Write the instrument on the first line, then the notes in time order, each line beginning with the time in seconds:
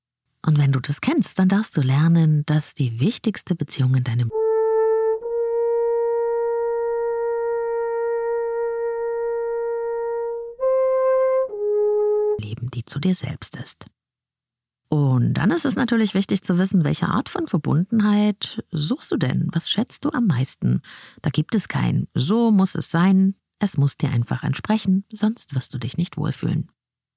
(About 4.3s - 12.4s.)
horn
4.30 A4
5.21 A#4
10.58 C5
11.49 G#4